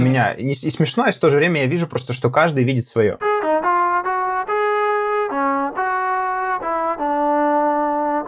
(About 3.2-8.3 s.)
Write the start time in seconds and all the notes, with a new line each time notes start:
3.21 G#4
3.42 D#4
3.62 F4
4.04 F#4
4.48 G#4
5.30 C#4
5.76 F#4
6.61 E4
6.98 D4